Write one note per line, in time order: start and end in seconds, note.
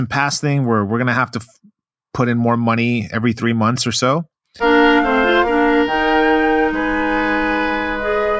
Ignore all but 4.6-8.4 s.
4.60 5.01 A#3
4.60 5.05 D4
4.60 5.01 A#4
4.60 5.85 F5
5.01 5.43 A3
5.01 5.24 C4
5.01 5.45 C5
5.24 5.45 F4
5.43 5.85 A#3
5.43 5.88 D4
5.43 6.73 A#4
5.86 6.71 D#3
5.86 8.01 D#4
5.86 6.71 G5
6.71 8.39 G#3
6.71 8.39 B4
6.71 7.99 G#5
7.99 8.39 G#4
7.99 8.39 D#5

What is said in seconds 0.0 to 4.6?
pass thing where we're going to have to f- put in more money every 3 months or so,